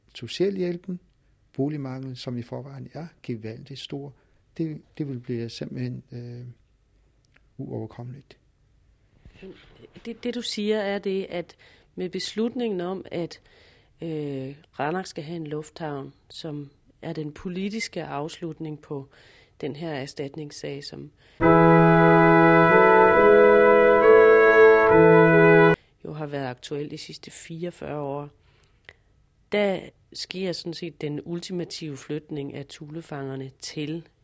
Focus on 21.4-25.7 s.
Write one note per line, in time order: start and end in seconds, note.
21.40 22.68 E3
21.40 25.74 E4
21.40 22.70 G#4
21.40 24.01 B4
22.68 23.12 F#3
22.68 23.12 A4
23.12 24.01 G#3
23.12 24.43 B4
24.01 24.88 A3
24.01 24.88 C#5
24.45 25.30 A4
24.89 25.74 E3
24.89 25.74 B4
25.30 25.74 G#4